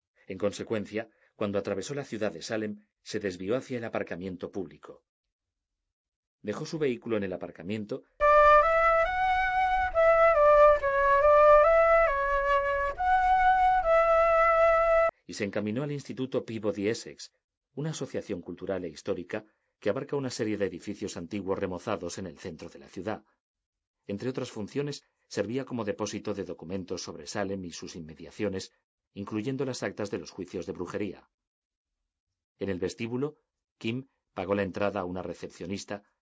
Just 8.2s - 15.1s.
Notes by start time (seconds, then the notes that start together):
8.20 D5
8.62 E5
9.04 F#5
9.93 E5
10.34 D5
10.81 C#5
11.21 D5
11.63 E5
12.06 C#5
12.97 F#5
13.83 E5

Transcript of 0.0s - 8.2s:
En consecuencia, cuando atravesó la ciudad de Salem, se desvió hacia el aparcamiento público. Dejó su vehículo en el aparcamiento